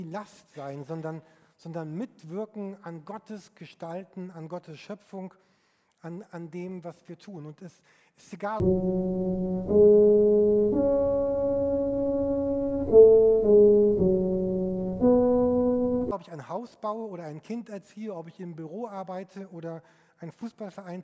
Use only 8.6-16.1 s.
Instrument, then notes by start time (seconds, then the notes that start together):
tuba
8.60 F#3
9.69 G#3
10.72 C#4
12.90 A3
13.43 G#3
13.99 F#3
15.00 B3